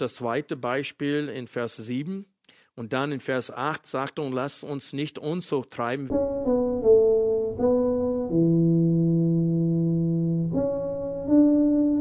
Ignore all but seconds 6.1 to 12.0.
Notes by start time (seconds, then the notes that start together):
6.10 C#4
6.45 B3
6.82 A3
7.58 B3
8.29 E3
10.53 C#4
11.27 D4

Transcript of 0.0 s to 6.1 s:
das zweite Beispiel in Vers 7. Und dann in Vers 8 sagt er, und lasst uns nicht Unzucht treiben,